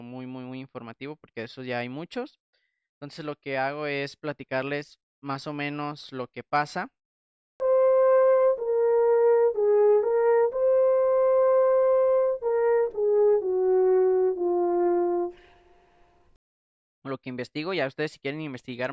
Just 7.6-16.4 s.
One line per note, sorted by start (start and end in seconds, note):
7.60 8.57 C5
8.58 9.54 A#4
9.54 10.02 G#4
10.02 10.51 A#4
10.52 12.42 C5
12.42 12.90 A#4
12.93 13.41 G#4
13.41 14.35 F#4
14.35 15.32 F4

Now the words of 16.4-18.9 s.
lo que investigo. Ya ustedes si quieren investigar